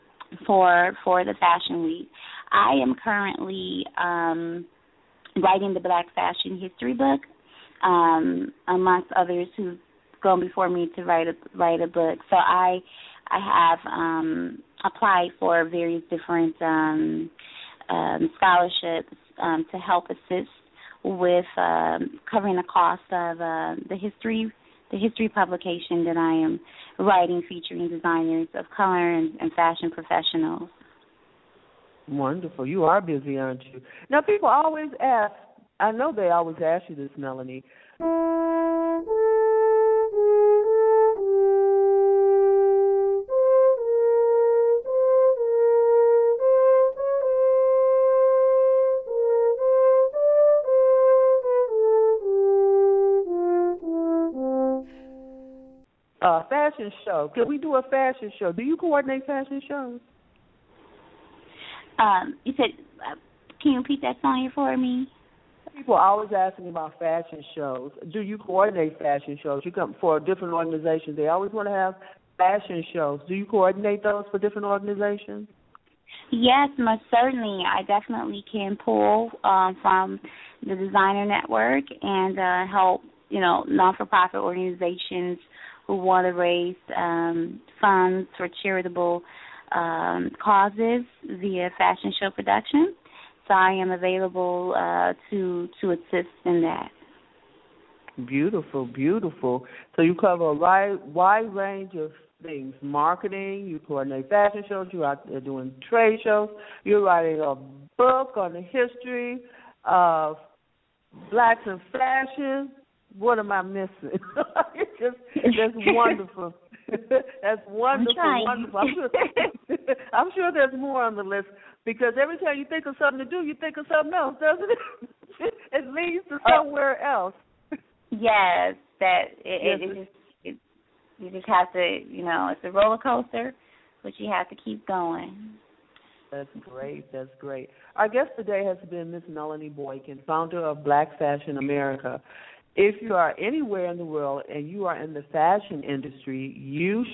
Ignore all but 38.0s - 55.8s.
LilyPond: \new Staff \with { instrumentName = "horn" } { \time 4/4 \tempo 4 = 114 e'2 a'2 | gis'4 a'4 g'2~ | g'2 c''4 ais'4~ | ais'4 c''4 ais'2 |
c''4 cis''8 c''2~ c''8~ | c''4 ais'4 c''4 d''4 | c''4. b'8 a'4 g'4~ | g'4 f'4 e'4 c'4 | }